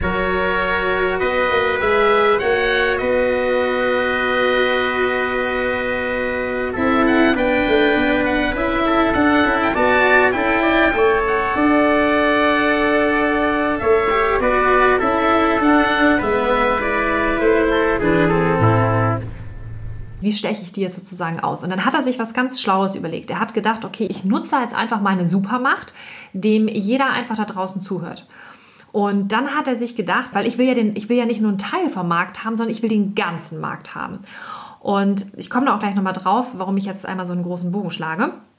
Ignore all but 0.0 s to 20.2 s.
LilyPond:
<<
  \new Staff \with { instrumentName = "oboe" } { \time 4/4 \tempo 4 = 100 cis''2 dis''4 e''4 | fis''4 dis''2.~ | dis''2.~ dis''16 e''8 fis''16~ | fis''16 g''4. fis''8 e''4 fis''8. |
g''16 a''4 g''4. fis''4~ fis''16~ | fis''2. e''4 | d''4 e''4 fis''4 e''4 | d''4 c''4 b'8 a'4. | }
  \new Staff \with { instrumentName = "trumpet" } { \time 4/4 ais'2 b'2 | cis''4 b'2.~ | b'2.~ b'16 a'8.~ | a'16 b'2~ b'8 a'4~ a'16~ |
a'16 d''4 a'8 d''8 cis''4 d''8.~ | d''2. cis''4 | b'4 a'2 b'4~ | b'4. a'8 gis'4 e'4 | }
  \new Staff \with { instrumentName = "cello" } { \time 4/4 fis'2. gis'4 | fis'1~ | fis'2.~ fis'16 e'8.~ | e'16 d'2 e'4 d'8 e'16~ |
e'16 fis'4 e'4 a'4.~ a'16~ | a'2.~ a'8 g'8 | fis'4 e'4 d'4 b4 | e'2 d'8 c'4. | }
  \new Staff \with { instrumentName = "tuba" } { \time 4/4 fis2 b8 ais8 gis4 | ais4 b2.~ | b2.~ b16 c'8.~ | c'16 b8 a8 b4 cis'4 d'8 cis'16~ |
cis'16 b4 cis'4 a4 d'8.~ | d'2. a4 | b4 cis'4 d'4 gis4~ | gis4 a4 e4 a,4 | }
>>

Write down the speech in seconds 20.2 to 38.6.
Wie steche ich die jetzt sozusagen aus? Und dann hat er sich was ganz Schlaues überlegt. Er hat gedacht, okay, ich nutze jetzt einfach meine Supermacht, dem jeder einfach da draußen zuhört. Und dann hat er sich gedacht, weil ich will ja, den, ich will ja nicht nur einen Teil vom Markt haben, sondern ich will den ganzen Markt haben. Und ich komme da auch gleich nochmal drauf, warum ich jetzt einmal so einen großen Bogen schlage.